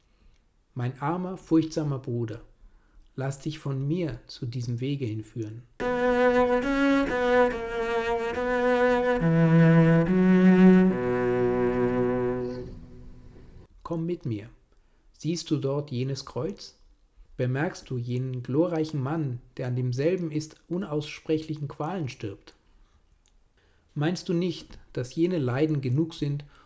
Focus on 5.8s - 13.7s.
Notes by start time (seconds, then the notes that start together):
5.80 B3
6.62 C#4
7.09 B3
7.51 A#3
8.35 B3
9.20 E3
10.07 F#3
10.90 B2